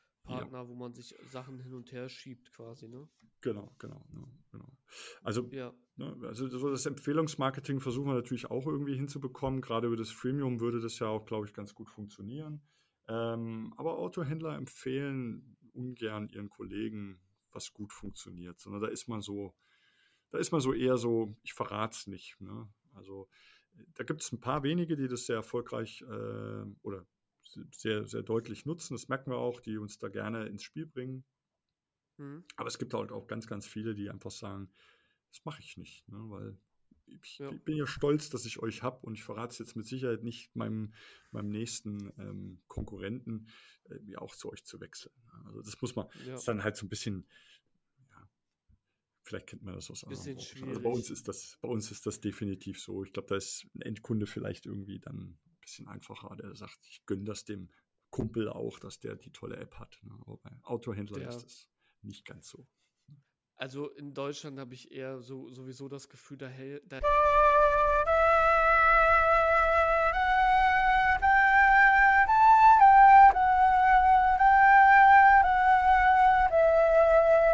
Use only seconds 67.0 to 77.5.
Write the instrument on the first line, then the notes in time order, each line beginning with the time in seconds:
flute
67.02 D5
68.05 E5
70.12 F#5
71.21 G5
72.26 A5
72.79 G5
73.33 F#5
74.37 G5
75.43 F#5
76.50 E5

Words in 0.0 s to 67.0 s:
Partner, ja. wo man sich Sachen hin und her schiebt, quasi, ne? Genau, genau, genau. Also, ja. ne, also so das Empfehlungsmarketing versuchen wir natürlich auch irgendwie hinzubekommen. Gerade über das Freemium würde das ja auch, glaube ich, ganz gut funktionieren. Ähm, aber Autohändler empfehlen ungern ihren Kollegen, was gut funktioniert, sondern da ist man so, da ist man so eher so, ich verrate es nicht. Ne? Also da gibt es ein paar wenige, die das sehr erfolgreich äh, oder sehr, sehr deutlich nutzen. Das merken wir auch, die uns da gerne ins Spiel bringen. Mhm. Aber es gibt halt auch ganz, ganz viele, die einfach sagen, das mache ich nicht, ne? weil ich, ja. bin ja stolz, dass ich euch habe und ich verrate es jetzt mit Sicherheit nicht meinem, meinem nächsten ähm, Konkurrenten, äh, auch zu euch zu wechseln. Also das muss man, ja. ist dann halt so ein bisschen Vielleicht kennt man das aus anderen Branchen. Also bei uns ist das, bei uns ist das definitiv so. Ich glaube, da ist ein Endkunde vielleicht irgendwie dann ein bisschen einfacher, der sagt, ich gönne das dem Kumpel auch, dass der die tolle App hat. Ne? Aber bei Autohändlern ja. ist das nicht ganz so. Also in Deutschland habe ich eher so sowieso das Gefühl, da, da